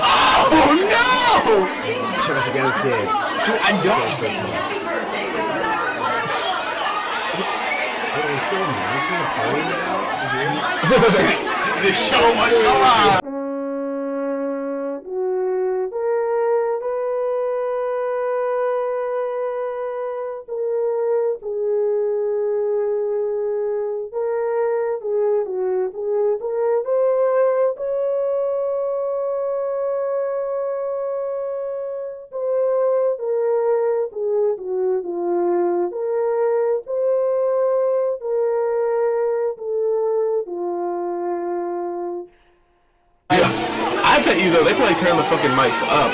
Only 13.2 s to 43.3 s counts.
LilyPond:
\new Staff \with { instrumentName = "horn" } { \time 4/4 \tempo 4 = 66 cis'2 fis'4 ais'4 | b'1 | ais'4 gis'2. | ais'4 gis'8 fis'8 gis'8 ais'8 c''4 |
cis''1~ | cis''4 c''4 ais'4 gis'8 fis'8 | f'4 ais'4 c''4. ais'8~ | ais'4 a'4 f'2 | }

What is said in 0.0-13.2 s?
Oh no! Check us again, kid. Dude, I don't. Wait, are we still announcing the party now? There's so much going on.